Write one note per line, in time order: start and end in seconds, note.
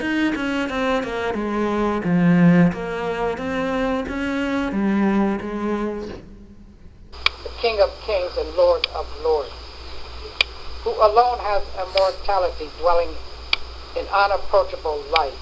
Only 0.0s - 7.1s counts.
0.00 0.34 D#4
0.35 0.69 C#4
0.69 1.03 C4
1.03 1.34 A#3
1.34 2.01 G#3
2.04 2.72 F3
2.72 3.37 A#3
3.37 4.05 C4
4.08 4.72 C#4
4.72 5.39 G3
5.41 6.08 G#3